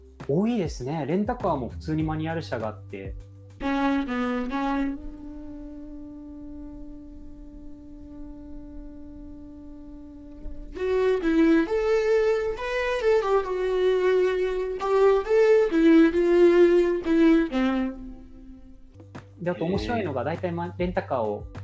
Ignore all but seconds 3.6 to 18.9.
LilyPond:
\new Staff \with { instrumentName = "viola" } { \time 4/4 \tempo 4 = 134 cis'4 b4 cis'4 d'4~ | d'1~ | d'1~ | d'1 |
fis'4 e'4 a'2 | b'4 a'8 g'8 fis'2~ | fis'4 g'4 a'4 e'4 | f'2 e'4 c'4 | }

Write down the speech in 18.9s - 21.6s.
であと面白いのが、大体レンタカーを